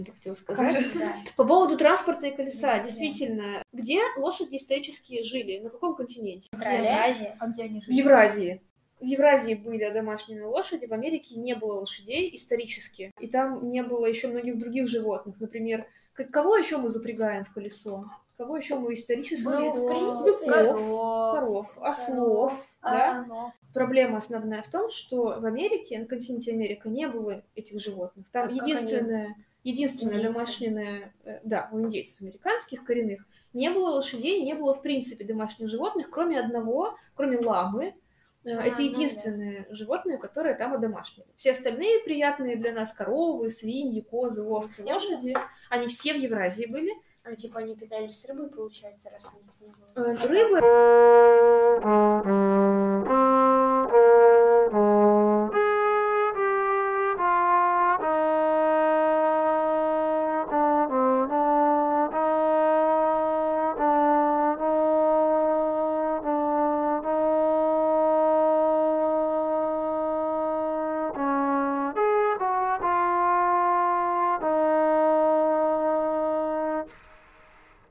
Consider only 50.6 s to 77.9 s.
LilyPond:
\new Staff \with { instrumentName = "trombone" } { \time 4/4 \tempo 4 = 73 ais4. gis8 g4 c'4 | ais4 gis4 gis'4 g'4 | f'4 dis'2. | d'8 c'8 d'4 dis'2 |
d'4 dis'2 d'4 | dis'1~ | dis'4 cis'4 gis'8 fis'8 f'4~ | f'4 dis'2. | }